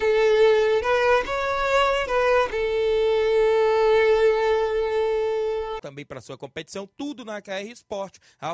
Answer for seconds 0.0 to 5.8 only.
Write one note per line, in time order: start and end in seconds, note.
0.00 0.82 A4
0.82 1.23 B4
1.26 2.07 C#5
2.07 2.48 B4
2.51 5.80 A4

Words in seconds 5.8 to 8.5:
também para sua competição, tudo na KR Esporte. A